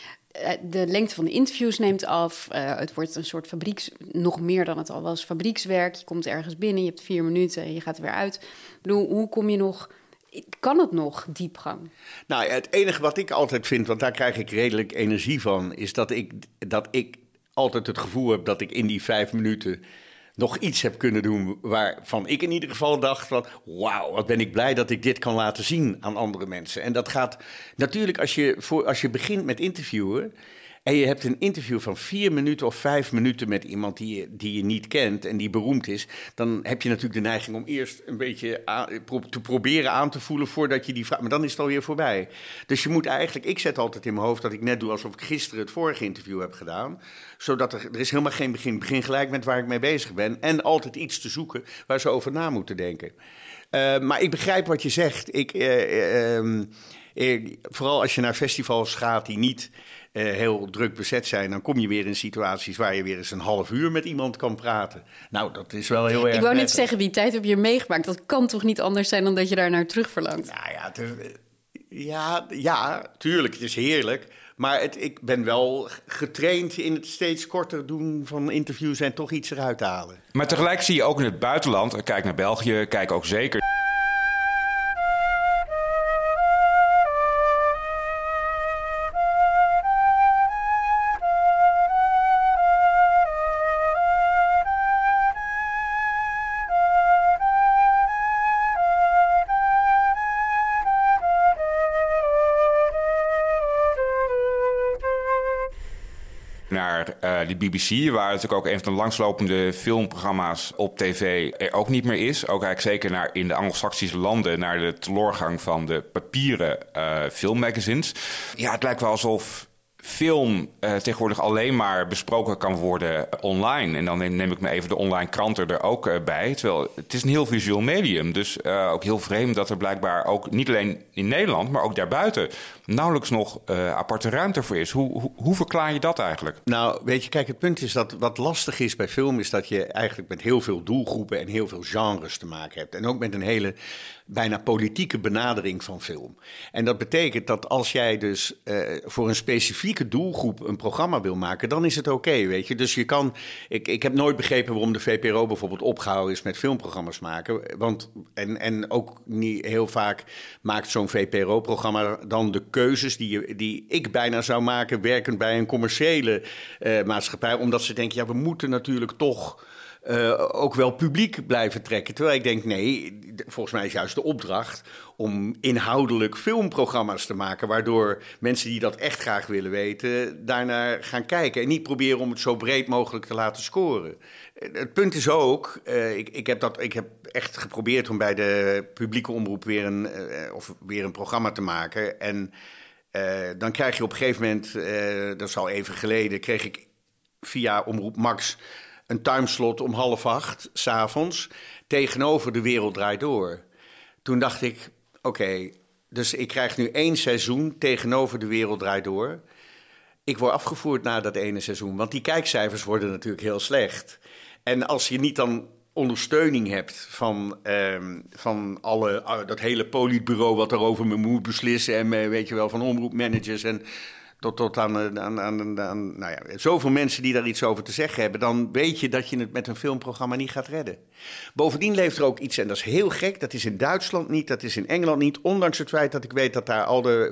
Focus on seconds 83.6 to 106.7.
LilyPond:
\new Staff \with { instrumentName = "flute" } { \time 4/4 \tempo 4 = 87 g''2 f''4 dis''4 | f''4 d''4 dis''2 | f''4 g''4 gis''4 f''4 | fis''4 f''4 dis''4 f''4 |
g''4 gis''2 f''4 | g''4 gis''4 f''4 g''4 | gis''4 g''8 f''8 dis''4 d''4 | dis''4 d''8 c''8 b'4 c''4 | }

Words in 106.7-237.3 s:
naar eh, de BBC, waar natuurlijk ook een van de langslopende filmprogramma's op tv er ook niet meer is. Ook eigenlijk zeker naar in de Anglo-Saxische landen, naar de teloorgang van de papieren eh, filmmagazines. Ja, het lijkt wel alsof film eh, tegenwoordig alleen maar besproken kan worden online. En dan neem, ik me even de online kranten er ook eh, bij. Terwijl het is een heel visueel medium. Dus eh, ook heel vreemd dat er blijkbaar ook niet alleen in Nederland, maar ook daarbuiten nauwelijks nog aparte ruimte voor is. Hoe, hoe, hoe verklaar je dat eigenlijk? Nou, weet je, kijk, het punt is dat wat lastig is bij film, is dat je eigenlijk met heel veel doelgroepen en heel veel genres te maken hebt. En ook met een hele bijna politieke benadering van film. En dat betekent dat als jij dus eh, voor een specifieke doelgroep een programma wil maken, dan is het oké, weet je. Dus je kan, ik, ik heb nooit begrepen waarom de VPRO bijvoorbeeld opgehouden is met filmprogramma's maken. Want, en, en ook niet heel vaak maakt zo'n VPRO-programma dan de keuzes die, je, die ik bijna zou maken, werkend bij een commerciële eh, maatschappij. Omdat ze denken, ja, we moeten natuurlijk toch eh, ook wel publiek blijven trekken. Terwijl ik denk, nee, volgens mij is juist de opdracht om inhoudelijk filmprogramma's te maken. Waardoor mensen die dat echt graag willen weten, daarnaar gaan kijken. En niet proberen om het zo breed mogelijk te laten scoren. Eh, Het punt is ook, eh, ik, ik, heb dat, ik heb echt geprobeerd om bij de publieke omroep weer een, of weer een programma te maken. En dan krijg je op een gegeven moment, dat is al even geleden, kreeg ik via Omroep Max een timeslot om half acht s'avonds tegenover De Wereld Draait Door. Toen dacht ik, oké, dus ik krijg nu één seizoen tegenover De Wereld Draait Door. Ik word afgevoerd na dat ene seizoen, want die kijkcijfers worden natuurlijk heel slecht. En als je niet dan ondersteuning hebt van, ehm, van alle, ah, dat hele politbureau wat daarover moet beslissen en eh, weet je wel, van omroepmanagers en tot, eh, aan, aan, aan nou ja, zoveel mensen die daar iets over te zeggen hebben, dan weet je dat je het met een filmprogramma niet gaat redden. Bovendien leeft er ook iets, en dat is heel gek, dat is in Duitsland niet, dat is in Engeland niet, ondanks het feit dat ik weet dat daar al de